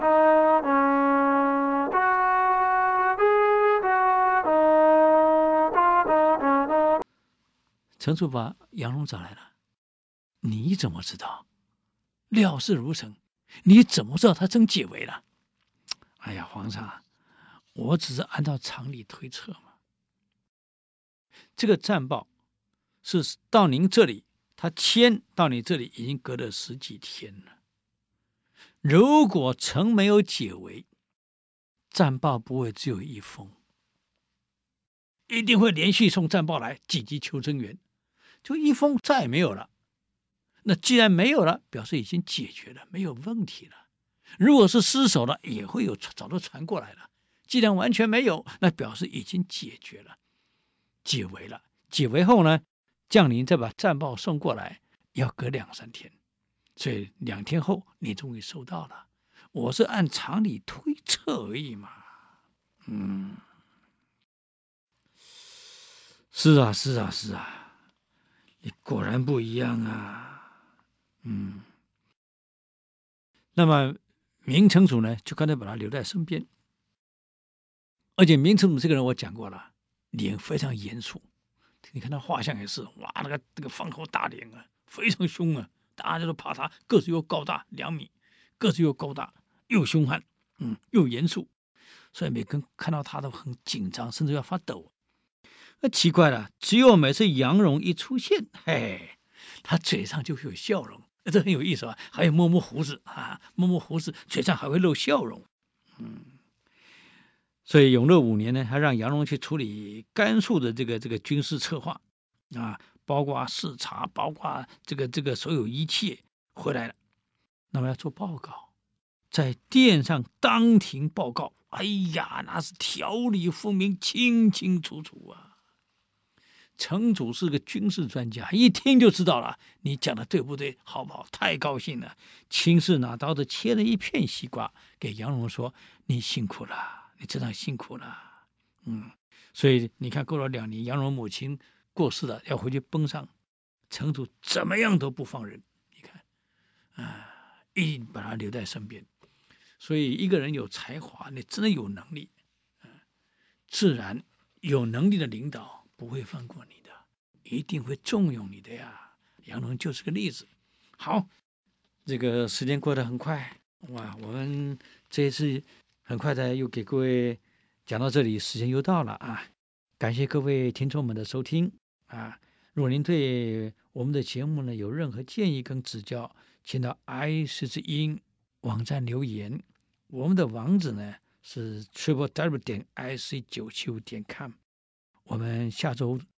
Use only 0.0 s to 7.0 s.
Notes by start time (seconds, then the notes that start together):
0.00 D#4
0.63 C#4
1.92 F#4
3.17 G#4
3.82 F#4
4.44 D#4
5.74 F4
6.07 D#4
6.39 C#4
6.68 D#4